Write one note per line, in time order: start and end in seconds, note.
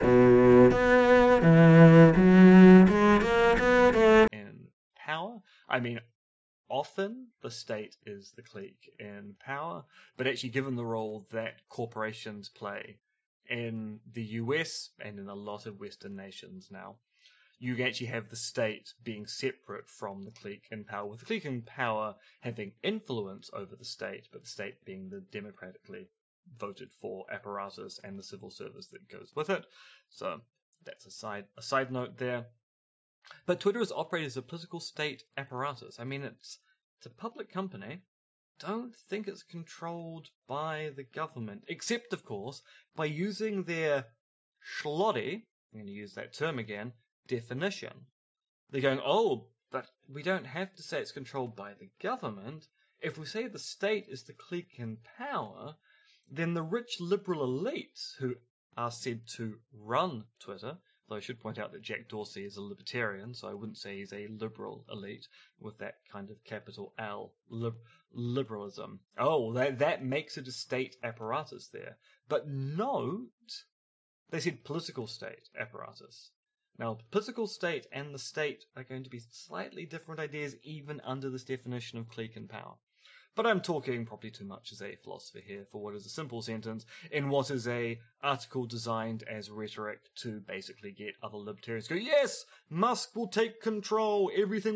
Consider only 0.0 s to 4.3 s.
0.02 0.71 B2
0.71 1.42 B3
1.42 2.13 E3
2.16 2.87 F#3
2.88 3.21 G#3
3.21 3.57 A#3
3.58 3.93 B3
3.93 4.28 A3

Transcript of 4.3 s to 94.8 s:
in power. I mean, often the state is the clique in power, but actually, given the role that corporations play in the US and in a lot of Western nations now, you actually have the state being separate from the clique in power, with the clique in power having influence over the state, but the state being the democratically voted for apparatus and the civil service that goes with it. So that's a side a side note there. But Twitter is operated as a political state apparatus. I mean, it's it's a public company. Don't think it's controlled by the government, except, of course, by using their schlotty, I'm going to use that term again, definition. They're going, oh, but we don't have to say it's controlled by the government. If we say the state is the clique in power, then the rich liberal elites who are said to run Twitter Though I should point out that Jack Dorsey is a libertarian, so I wouldn't say he's a liberal elite with that kind of capital L lib- liberalism. Oh, that that makes it a state apparatus there. But note, they said political state apparatus. Now, political state and the state are going to be slightly different ideas even under this definition of clique and power. But I'm talking probably too much as a philosopher here for what is a simple sentence in what is a article designed as rhetoric to basically get other libertarians go, yes, Musk will take control, everything